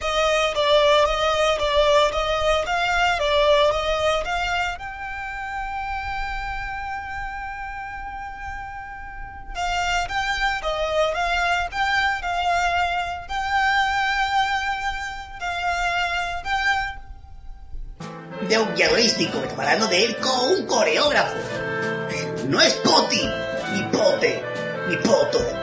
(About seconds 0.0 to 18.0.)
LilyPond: \new Staff \with { instrumentName = "violin" } { \time 4/4 \tempo 4 = 113 dis''4 d''4 dis''4 d''4 | dis''4 f''4 d''4 dis''4 | f''4 g''2.~ | g''1~ |
g''2 f''4 g''4 | dis''4 f''4 g''4 f''4~ | f''4 g''2.~ | g''4 f''2 g''4 | }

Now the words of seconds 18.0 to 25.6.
de un guía. Estamos hablando de él con un coreógrafo. No es Poti, ni Pote, ni Poto.